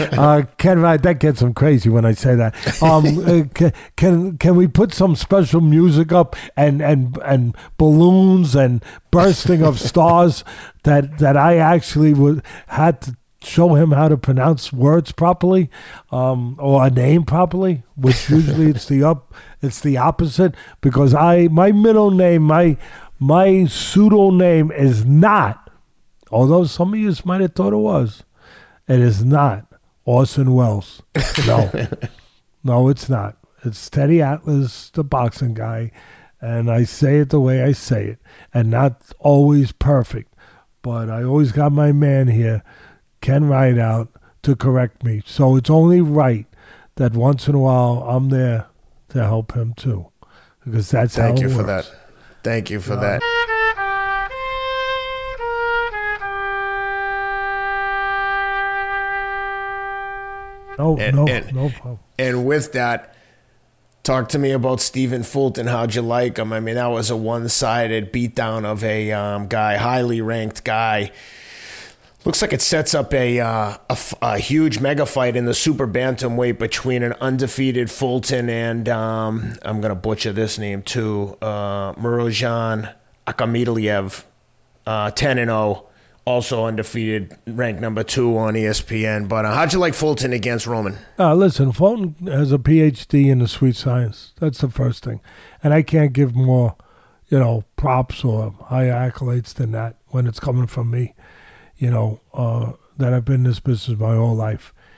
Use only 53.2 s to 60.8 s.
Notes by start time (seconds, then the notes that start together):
53.20 A#4
53.47 A4
53.76 G4
54.29 C5
55.38 A#4
55.91 G#4
56.20 G4